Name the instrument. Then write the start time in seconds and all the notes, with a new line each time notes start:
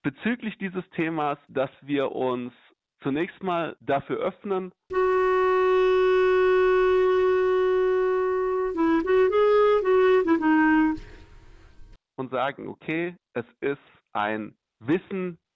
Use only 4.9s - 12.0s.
clarinet
4.90 F#4
8.74 E4
9.04 F#4
9.29 G#4
9.81 F#4
10.24 E4
10.38 D#4